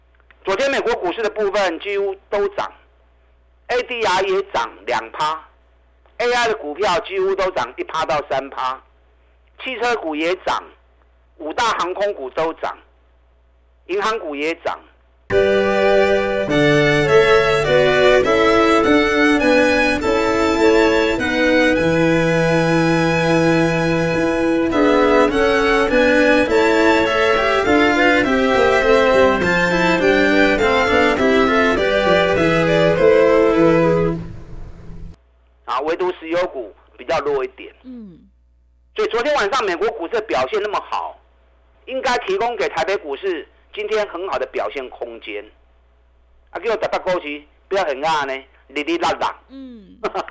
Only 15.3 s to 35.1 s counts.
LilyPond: <<
  \new Staff \with { instrumentName = "violin" } { \time 4/4 \tempo 4 = 102 d''2 fis''4 e''4 | d''4 e''4 fis''4 gis''4 | a''2 fis''4 gis''4~ | gis''1 |
e''4 fis''4 gis''4 a''4 | e''4 f''4 e''2 | a''4 g''4 f''4 e''4 | d''4 e''8 d''8 c''4 b'4 | }
  \new Staff \with { instrumentName = "clarinet" } { \time 4/4 b'2 d''4 cis''4 | b'4 a'2 b'4 | a'4 cis''4 b'2~ | b'1 |
gis'4 a'4 b'4 cis''4~ | cis''4 a'8 b'8 c''2~ | c''4. b'8 a'4 g'8 a'8 | b'2~ b'8 a'4 gis'8 | }
  \new Staff \with { instrumentName = "cello" } { \time 4/4 g'2 a'2 | fis'4 e'4 d'2 | e'2 dis'4 e'4~ | e'1 |
b4 cis'4 d'4 e'4 | a'8 g'8 f'4 g'4 c'4 | f'8 e'8 d'4 c'8 d'8 e'8 f'8 | g'4 gis'4 e'2 | }
  \new Staff \with { instrumentName = "tuba" } { \time 4/4 g2 d4 a4 | b4 cis'4 d'4 b4 | cis'4 a4 b4 e4~ | e2. e'4 |
d'4 cis'4 b4 a4~ | a4 d'4 c'8 ais8 a8 g8 | f4 g4 a8 b8 c'4 | g8 f8 e4 a4 e4 | }
>>